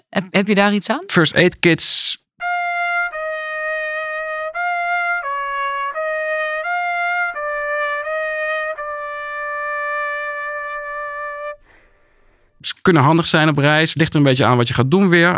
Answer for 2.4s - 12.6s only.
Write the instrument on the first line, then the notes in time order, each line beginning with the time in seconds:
trumpet
2.40 F5
3.11 D#5
4.53 F5
5.22 C#5
5.94 D#5
6.63 F5
7.34 D5
8.03 D#5
8.76 D5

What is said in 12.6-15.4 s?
kunnen handig zijn op reis. Ligt er een beetje aan wat je gaat doen weer.